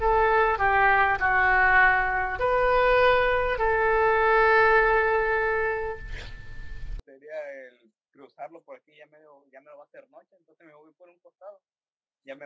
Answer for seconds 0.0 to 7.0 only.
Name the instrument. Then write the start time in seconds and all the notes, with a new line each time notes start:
oboe
0.00 A4
0.58 G4
1.19 F#4
2.38 B4
3.58 A4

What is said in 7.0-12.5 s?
sería el cruzarlo por aquí, ya me, ya me lo va a hacer noche, entonces me voy por un costado. Ya me